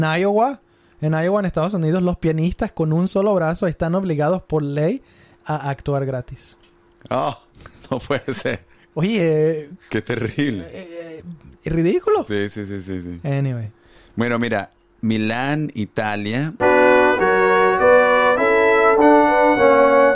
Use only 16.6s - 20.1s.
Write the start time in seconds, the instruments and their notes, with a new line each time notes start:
16.60 tuba B3, trombone D4, horn F#4, trumpet B4
17.16 tuba F#3, trombone F#4, horn A#4, trumpet C#5
17.79 tuba B3, horn B4, trumpet D5
18.36 tuba C#4, trombone E4, horn A4, trumpet E5
18.96 tuba D4, trombone D4, trumpet F#5
19.27 horn B4
19.56 tuba A#3, trombone C#4, horn C#5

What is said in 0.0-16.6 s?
Iowa, en Iowa, en Estados Unidos, los pianistas con un solo brazo están obligados por ley a actuar gratis. Oh, no puede ser. Oye, Qué terrible. eh, eh, ridículo. Sí, sí, sí, sí, sí. Anyway. Bueno, mira, Milán, Italia,